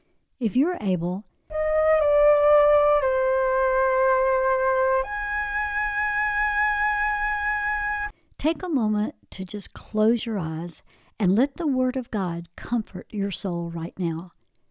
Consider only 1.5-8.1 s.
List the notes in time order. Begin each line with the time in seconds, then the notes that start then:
1.50 D#5
2.00 D5
3.01 C5
5.03 G#5